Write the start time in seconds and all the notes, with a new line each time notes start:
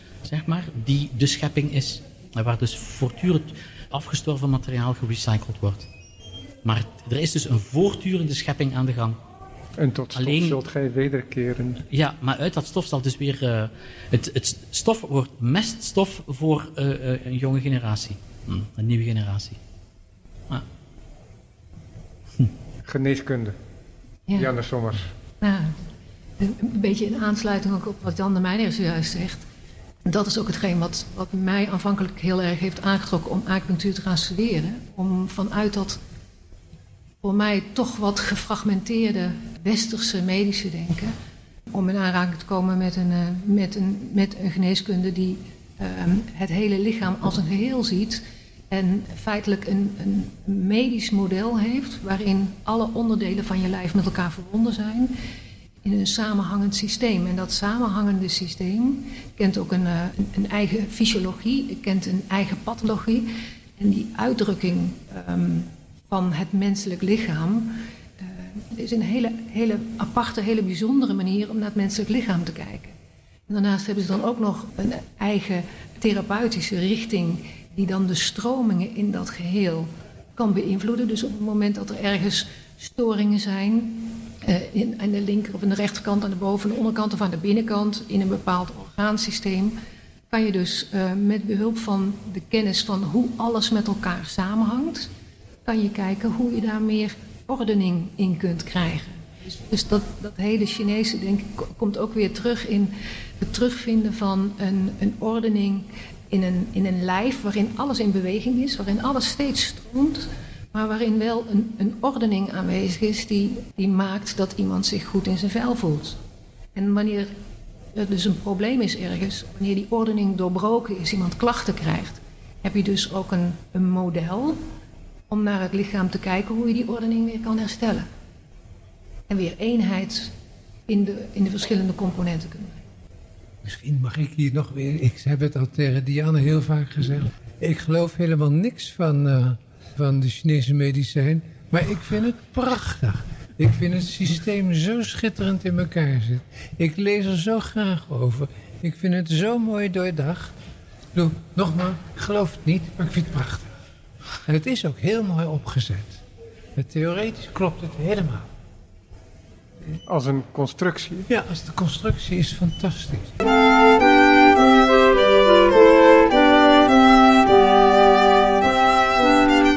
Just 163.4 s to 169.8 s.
163.40 A3 C4 A4
163.46 F5
163.98 B3 D4 G4 G5
164.55 C4 E5
164.87 G4 C5
165.13 G3 B4 D5
165.45 F4
165.68 A3 A4 C5
165.75 E4
166.29 B3 D4 G4 D5
166.87 C4 E5
167.47 G3 B3 D5
168.61 C4 E5
169.17 B3 D4
169.48 F5
169.64 G5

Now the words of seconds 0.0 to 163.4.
zeg maar, die de schepping is. En waar dus voortdurend afgestorven materiaal gerecycled wordt. Maar er is dus een voortdurende schepping aan de gang. En tot stof Alleen, zult gij wederkeren. Ja, maar uit dat stof zal dus weer... Uh, het, het, stof wordt meststof voor uh, een jonge generatie. Hm, een nieuwe generatie. Ah. Geneeskunde. Ja. Janne Sommers. Nou, een beetje in aansluiting ook op wat Jan de Meijner zojuist zegt. Dat is ook hetgeen wat, wat mij aanvankelijk heel erg heeft aangetrokken om acupunctuur te gaan studeren. Om vanuit dat voor mij toch wat gefragmenteerde westerse medische denken. Om in aanraking te komen met een, met een, met een geneeskunde die um, het hele lichaam als een geheel ziet. En feitelijk een, een medisch model heeft waarin alle onderdelen van je lijf met elkaar verbonden zijn in een samenhangend systeem. En dat samenhangende systeem kent ook een, een, een eigen fysiologie, kent een eigen pathologie. En die uitdrukking um, van het menselijk lichaam uh, is een hele, hele aparte, hele bijzondere manier om naar het menselijk lichaam te kijken. En daarnaast hebben ze dan ook nog een eigen therapeutische richting die dan de stromingen in dat geheel kan beïnvloeden. Dus op het moment dat er ergens storingen zijn, uh, in, aan de linker of aan de rechterkant, aan de boven- en de onderkant of aan de binnenkant, in een bepaald orgaansysteem, kan je dus uh, met behulp van de kennis van hoe alles met elkaar samenhangt, kan je kijken hoe je daar meer ordening in kunt krijgen. Dus, dus dat, dat hele Chinese denk ik komt ook weer terug in het terugvinden van een, een ordening in een, in een lijf waarin alles in beweging is, waarin alles steeds stroomt, maar waarin wel een, een ordening aanwezig is die, die maakt dat iemand zich goed in zijn vel voelt. En wanneer er dus een probleem is ergens, wanneer die ordening doorbroken is, iemand klachten krijgt, heb je dus ook een, een model om naar het lichaam te kijken hoe je die ordening weer kan herstellen. En weer eenheid in de, in de verschillende componenten kunnen. Misschien mag ik hier nog weer. Ik heb het al tegen Diane heel vaak gezegd. Ik geloof helemaal niks van, uh, van de Chinese medicijn. Maar ik vind het prachtig. Ik vind het systeem zo schitterend in elkaar zitten. Ik lees er zo graag over. Ik vind het zo mooi doordacht. Doe, nogmaals, ik geloof het niet, maar ik vind het prachtig. En het is ook heel mooi opgezet. Theoretisch klopt het helemaal. Als een constructie? Ja, als de constructie is fantastisch.